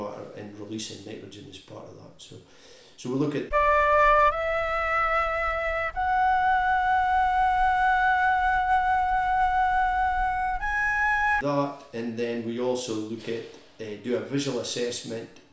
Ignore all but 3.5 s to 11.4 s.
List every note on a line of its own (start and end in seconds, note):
3.51 4.31 D5
4.31 5.93 E5
5.94 10.60 F#5
10.60 11.41 G#5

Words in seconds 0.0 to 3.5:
matter and releasing nitrogen as part of that. So, so we look at